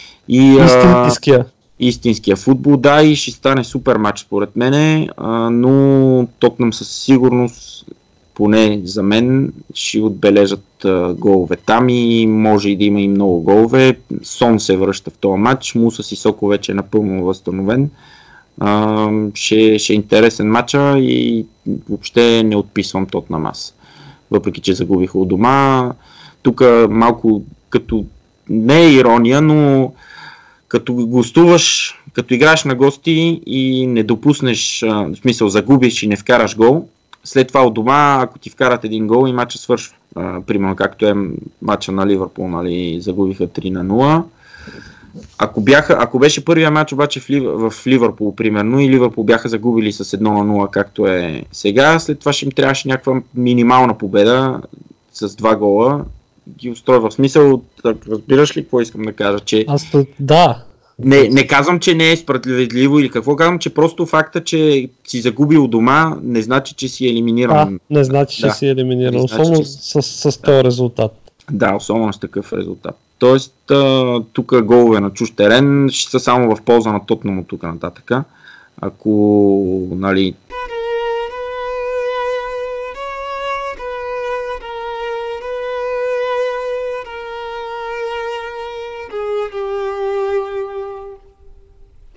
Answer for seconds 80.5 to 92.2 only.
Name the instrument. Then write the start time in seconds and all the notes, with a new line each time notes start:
violin
80.50 B4
80.68 A#4
81.30 B4
82.94 C#5
83.78 B4
84.60 A#4
85.41 B4
87.04 A#4
89.10 G#4
89.51 G4